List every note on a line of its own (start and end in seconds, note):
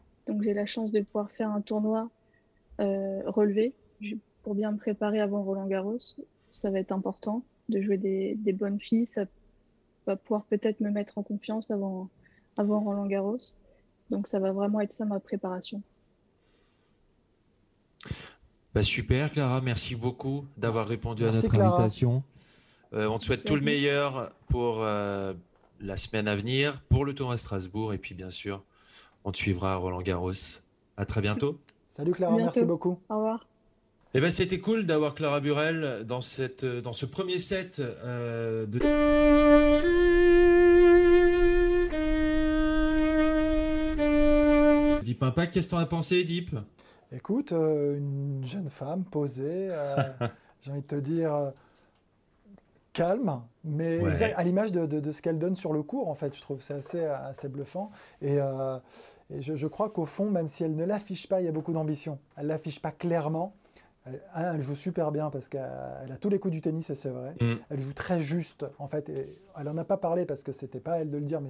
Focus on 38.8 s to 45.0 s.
38.81 39.83 D4
39.83 41.89 F4
41.91 43.97 D#4
43.97 45.00 D4